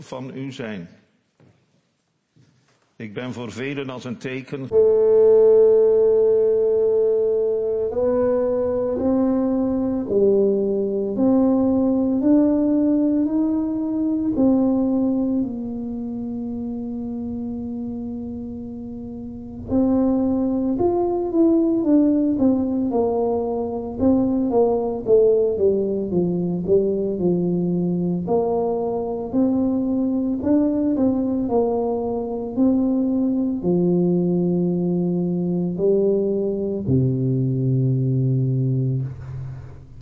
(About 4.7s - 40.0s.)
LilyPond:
\new Staff \with { instrumentName = "tuba" } { \time 4/4 \tempo 4 = 56 a2. b4 | c'4 g4 c'4 d'4 | dis'4 c'4 ais2~ | ais2 c'4 f'8 e'8 |
d'8 c'8 ais4 c'8 ais8 a8 g8 | f8 g8 f4 ais4 c'4 | d'8 c'8 ais4 c'4 f4~ | f4 g4 c2 | }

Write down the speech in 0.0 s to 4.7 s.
van u zijn. Ik ben voor velen als een teken